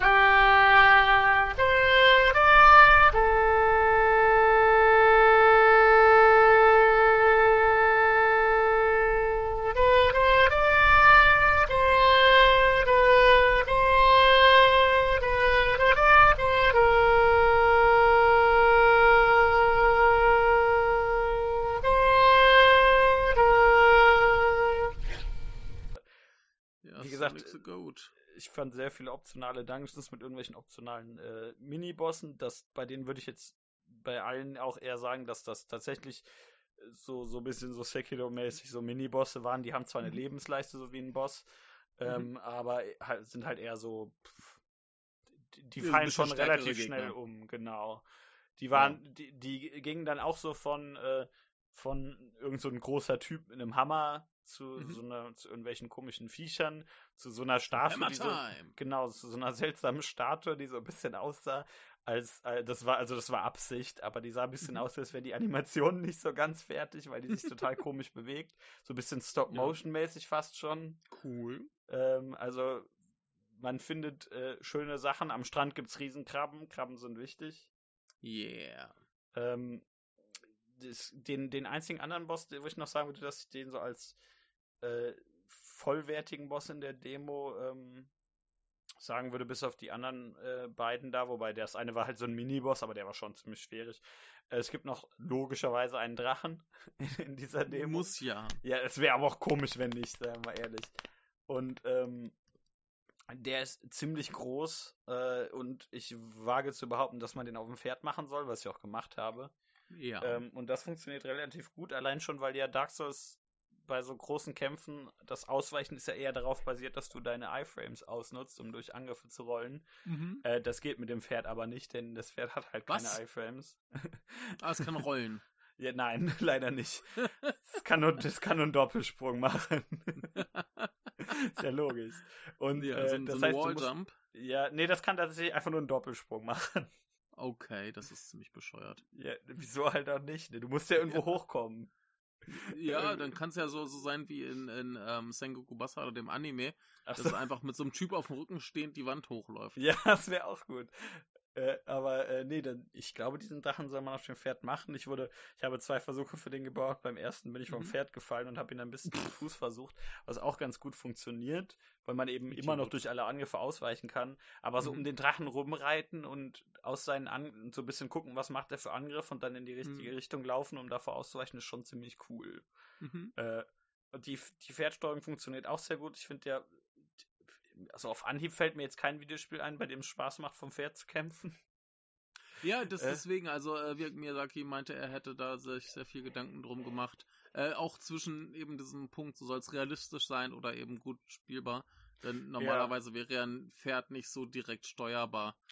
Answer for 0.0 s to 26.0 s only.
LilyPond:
\new Staff \with { instrumentName = "oboe" } { \time 4/4 \tempo 4 = 77 g'2 c''4 d''4 | a'1~ | a'1~ | a'8 b'8 c''8 d''4. c''4~ |
c''8 b'4 c''2 b'8~ | b'16 c''16 d''8 c''8 ais'2~ ais'8~ | ais'1 | c''2 ais'2 | }